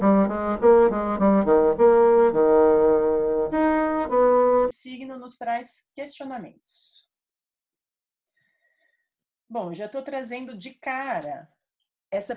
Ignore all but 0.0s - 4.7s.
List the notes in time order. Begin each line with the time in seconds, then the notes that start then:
0.00 G3
0.27 G#3
0.61 A#3
0.89 G#3
1.18 G3
1.45 D#3
1.78 A#3
2.32 D#3
3.51 D#4
4.09 B3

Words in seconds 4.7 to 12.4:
signo nos traz questionamentos. Bom, já estou trazendo de cara essa